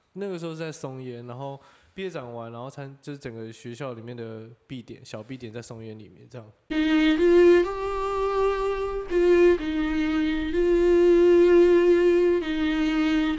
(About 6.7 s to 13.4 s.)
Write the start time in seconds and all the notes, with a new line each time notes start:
6.70 D#4
7.18 F4
7.64 G4
9.10 F4
9.59 D#4
10.53 F4
12.41 D#4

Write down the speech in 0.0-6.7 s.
那个时候是在松烟，然后毕业展完，然后参就是整个学校里面的必点小必点在松烟里面这样。